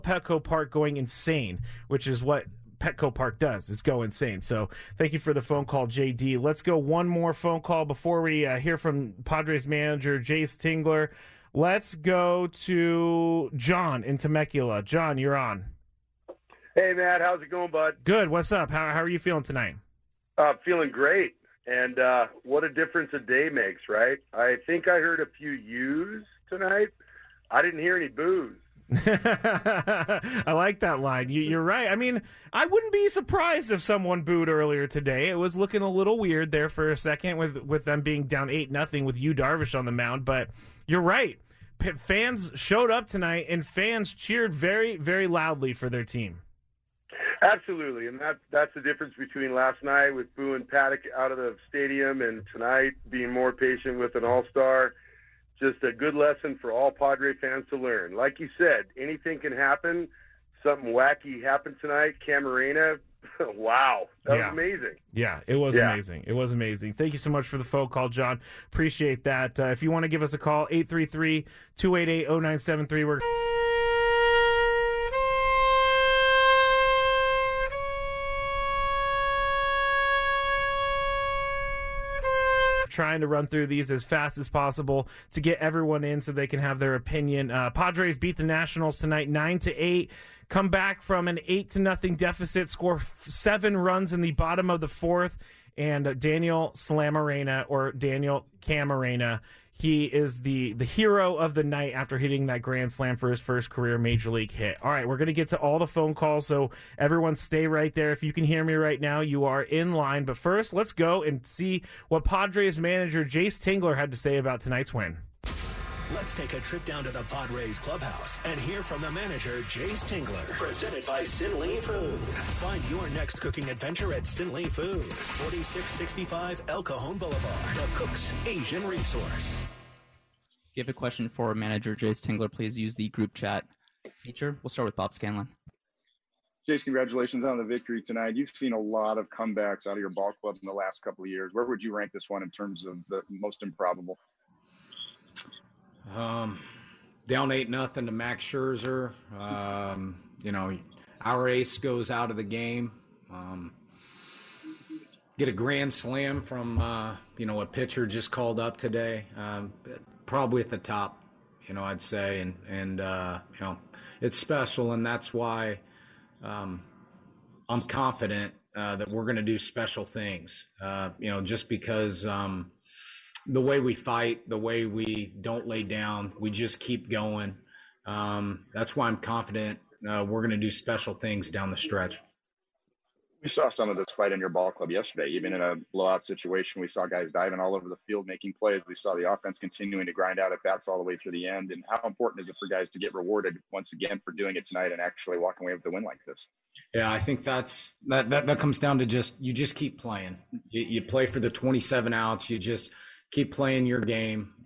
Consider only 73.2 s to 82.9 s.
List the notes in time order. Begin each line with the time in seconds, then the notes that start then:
73.20 A#4
75.11 C5
77.70 C#5
82.22 C5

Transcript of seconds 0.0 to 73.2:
Petco Park going insane, which is what Petco Park does is go insane. So thank you for the phone call, JD. Let's go one more phone call before we uh, hear from Padres manager Jayce Tingler. Let's go to John in Temecula. John, you're on. Hey, Matt, how's it going, bud? Good. What's up? How, how are you feeling tonight? Uh, feeling great. And uh, what a difference a day makes, right? I think I heard a few U's tonight. I didn't hear any boos. I like that line. You, you're right. I mean, I wouldn't be surprised if someone booed earlier today. It was looking a little weird there for a second with with them being down eight nothing with Yu Darvish on the mound. But you're right. P- fans showed up tonight, and fans cheered very, very loudly for their team. Absolutely, and that's that's the difference between last night with Boo and Paddack out of the stadium, and tonight being more patient with an All Star. Just a good lesson for all Padre fans to learn. Like you said, anything can happen. Something wacky happened tonight. Camarena, wow, that Yeah. was amazing. Yeah, it was Yeah. amazing. It was amazing. Thank you so much for the phone call, John. Appreciate that. Uh, if you want to give us a call, 833-288-0973. We're